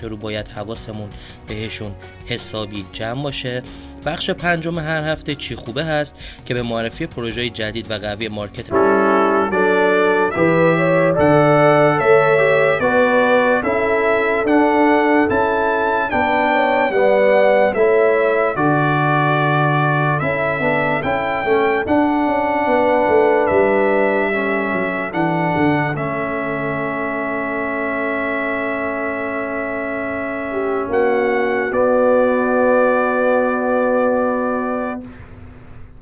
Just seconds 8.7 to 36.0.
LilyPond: <<
  \new Staff \with { instrumentName = "trumpet" } { \time 4/4 \tempo 4 = 73 a'4 d''4 e''4 fis''4 | e''4 d''4 e''4 fis''4 | a''4 g''4 fis''4 e''4 | d''2 e''4 g''4 |
fis''2 e''2 | fis''4 e''2.~ | e''2. fis''4 | d''1 | }
  \new Staff \with { instrumentName = "horn" } { \time 4/4 e'4 a'4 b'8 cis''8 d''4 | cis''4 b'4 a'2~ | a'4 b'8 cis''8 d''4 cis''4 | a'1~ |
a'4 b'2 a'4~ | a'1~ | a'2~ a'8 g'8 fis'4~ | fis'1 | }
  \new Staff \with { instrumentName = "trombone" } { \time 4/4 cis'4 d'4 g'4 a'4~ | a'8 g'8 fis'4 e'4 d'4 | e'4 d'4 b4 e'4 | fis'2 e'8 d'8 e'8 cis'8 |
d'2. cis'4 | d'4 cis'2.~ | cis'1 | b1 | }
  \new Staff \with { instrumentName = "tuba" } { \time 4/4 g4 fis4 e4 d4 | a4 b4 cis'4 d'4 | cis'4 b4 g4 a4 | d2 cis'8 b8 cis'8 a8 |
d'8 cis'8 b8 a8 g4. fis8 | e8 d8 a2.~ | a2. ais4 | b1 | }
>>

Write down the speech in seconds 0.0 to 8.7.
رو باید حواسمون بهشون حسابی جمع باشه. بخش پنجم هر هفته چی خوبه هست که به معرفی پروژه جدید و قوی مارکت